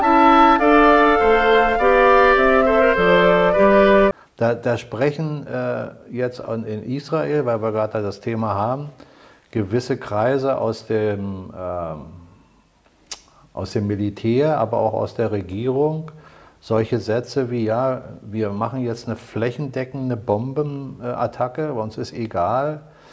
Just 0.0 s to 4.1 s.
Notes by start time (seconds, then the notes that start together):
0.00 C#4 E4 E5 A5
0.58 D4 A4 D5 F5
1.19 A3 C5
1.78 B3 G4 D5
2.35 C4 E5
2.64 A4 C5
2.80 A#4
2.95 F3 A4 D5
3.52 G3 G4 B4